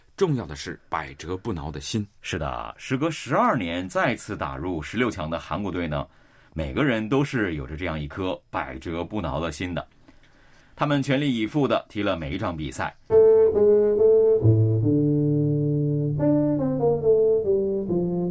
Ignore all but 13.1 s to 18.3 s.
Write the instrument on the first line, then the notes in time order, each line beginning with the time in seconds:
tuba
13.10 A3
13.54 G#3
13.97 A3
14.42 A2
14.82 D3
16.18 D4
16.58 C4
16.79 A#3
17.01 A3
17.44 G3
17.88 F3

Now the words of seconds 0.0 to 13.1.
：“重要的是百折不挠的心。是的，时隔十二年再次打入十六强的韩国队呢，每个人都是有着这样一颗百折不挠的心的。他们全力以赴的踢了每一场比赛。